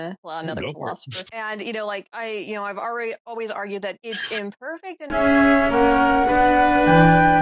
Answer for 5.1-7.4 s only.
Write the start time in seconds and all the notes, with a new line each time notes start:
5.10 C#4 G#4 E5
5.69 A#3 A#4 F#5
6.26 B3 D4 B4
6.85 E3 G5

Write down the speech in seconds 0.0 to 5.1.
pull out another Go philosopher. And, you know, like, I, you know, I've already always argued that it's imperfect in